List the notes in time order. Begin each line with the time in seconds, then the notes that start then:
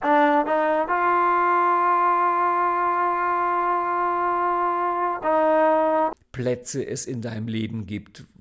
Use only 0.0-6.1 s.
0.02 D4
0.45 D#4
0.88 F4
5.23 D#4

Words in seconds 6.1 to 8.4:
Plätze es in deinem Leben gibt,